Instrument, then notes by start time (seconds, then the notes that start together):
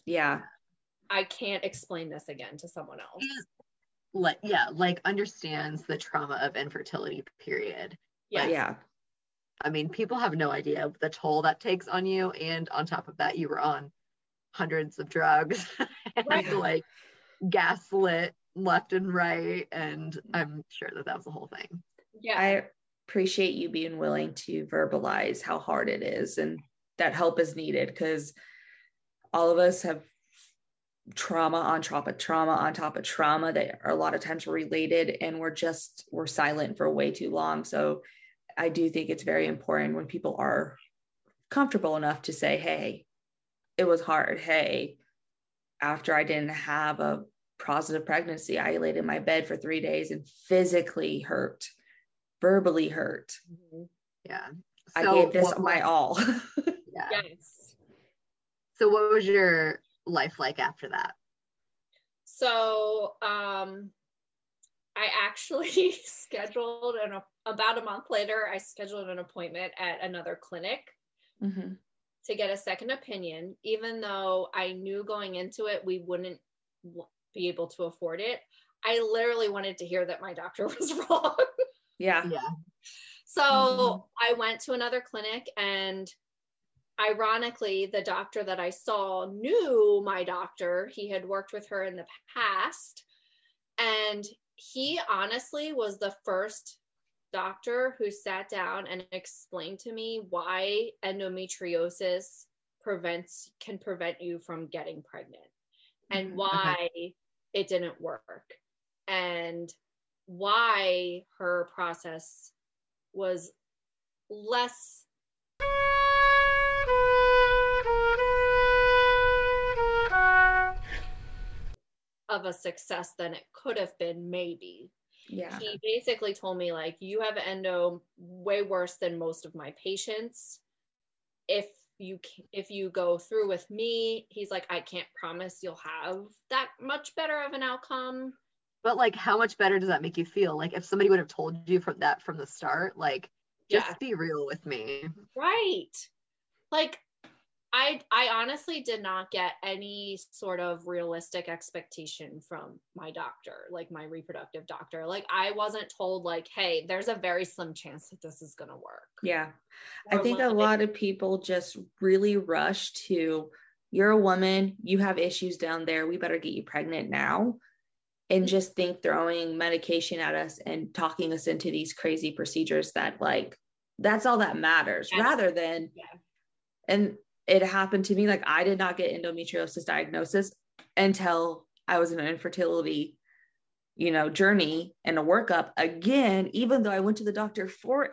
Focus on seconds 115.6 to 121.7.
oboe
115.60 C#5
116.86 B4
117.84 A#4
118.17 B4
119.76 A#4
120.10 F#4